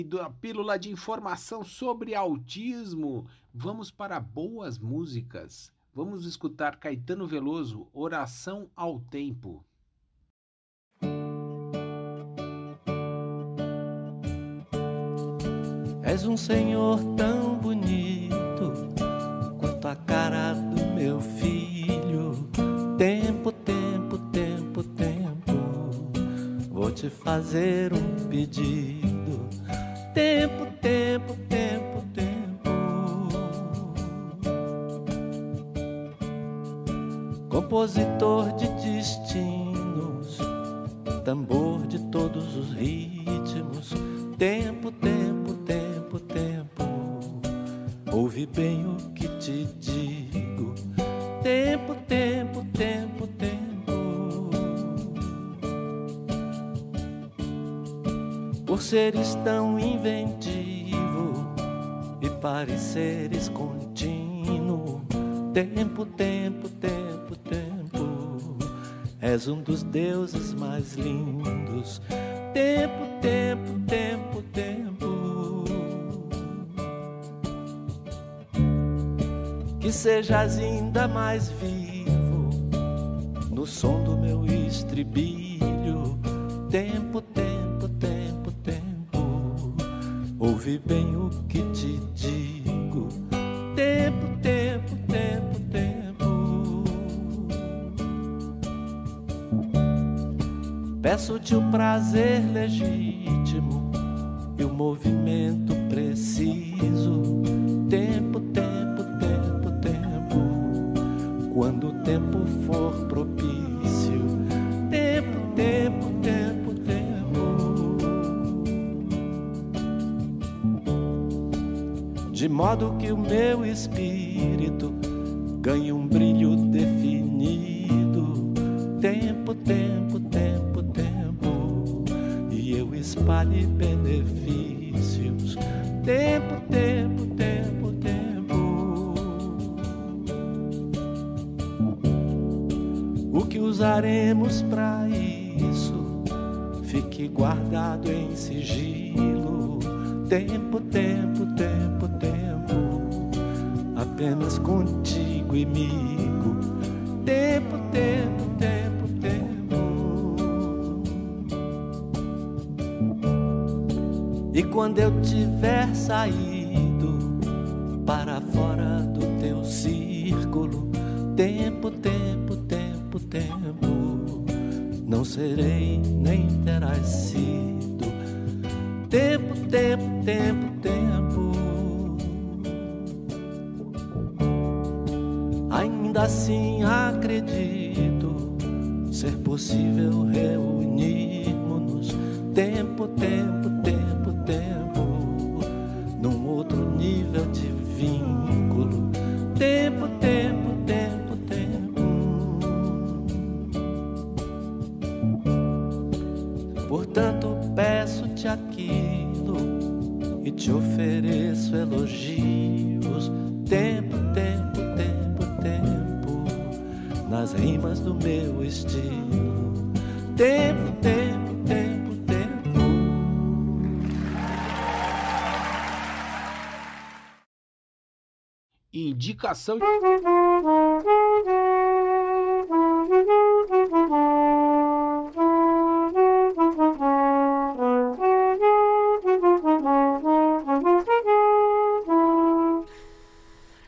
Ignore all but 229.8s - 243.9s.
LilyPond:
\new Staff \with { instrumentName = "saxophone" } { \time 4/4 \tempo 4 = 147 gis'8 fis'8 f'4 dis'4 gis'4 | fis'2. e'4 | fis'8 gis'4 fis'8 e'8 d'4.~ | d'4. e'2 fis'8~ |
fis'8 e'8 dis'8 cis'2 b8~ | b8 fis'4 gis'4. fis'8 f'8 | dis'8 cis'4 dis'4 cis'8 f'8 ais'8 | gis'2 e'2 | }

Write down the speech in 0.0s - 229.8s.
da pílula de informação sobre autismo, vamos para boas músicas. Vamos escutar Caetano Veloso, Oração ao Tempo. És um senhor tão bonito quanto a cara do meu filho. Tempo, tempo, tempo, tempo. Vou te fazer um pedido. Tempo, tempo, compositor de destinos, tambor de todos os ritmos. Tempo, tempo, tempo, tempo. Ouve bem o que te digo. Tempo, tempo, tempo, tempo. Por seres tão inventivo e pareceres contínuo. Tempo, tempo, tempo És um dos deuses mais lindos. Tempo, tempo, tempo, tempo. Que sejas ainda mais vivo no som do meu estribilho. Tempo, tempo, tempo, tempo. Ouve bem o que te Peço-te o prazer legítimo e o movimento preciso. Tempo, tempo, tempo, tempo. Quando o tempo for propício. Tempo, tempo, tempo, tempo. De modo que o meu espírito ganhe um brilho definido. Tempo, tempo, espalhe benefícios. Tempo, tempo, tempo, tempo. O que usaremos para isso? Fique guardado em sigilo. Tempo, tempo, tempo, tempo. Apenas contigo, amigo. Tempo, quando eu tiver saído para fora do teu círculo, Tempo, tempo, tempo, tempo, não serei nem terás sido. Tempo, tempo, tempo, tempo. Ainda assim acredito ser possível reunirmos-nos. Tempo, tempo, tempo, nível de vínculo. Tempo, tempo, tempo, tempo. Portanto, peço-te aquilo e te ofereço elogios. Tempo, tempo, tempo, tempo, nas rimas do meu estilo. Tempo, tempo, Indicação